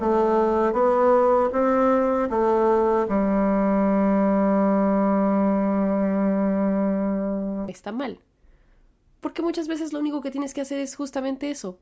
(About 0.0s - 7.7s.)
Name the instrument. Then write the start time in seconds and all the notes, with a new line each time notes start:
bassoon
0.00 A3
0.72 B3
1.52 C4
2.29 A3
3.08 G3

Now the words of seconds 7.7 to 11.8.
está mal. Porque muchas veces lo único que tienes que hacer es justamente eso,